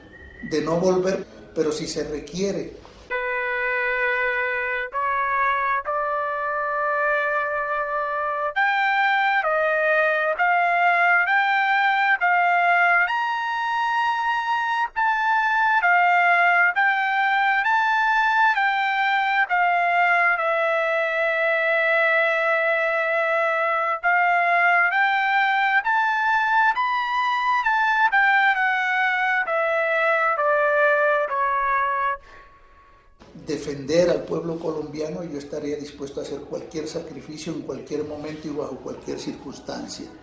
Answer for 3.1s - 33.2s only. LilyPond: \new Staff \with { instrumentName = "trumpet" } { \time 4/4 \tempo 4 = 66 b'2 cis''4 d''4~ | d''2 g''4 dis''4 | f''4 g''4 f''4 ais''4~ | ais''4 a''4 f''4 g''4 |
a''4 g''4 f''4 e''4~ | e''2. f''4 | g''4 a''4 b''4 a''8 g''8 | fis''4 e''4 d''4 cis''4 | }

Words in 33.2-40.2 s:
defender al pueblo colombiano, yo estaría dispuesto a hacer cualquier sacrificio en cualquier momento y bajo cualquier circunstancia.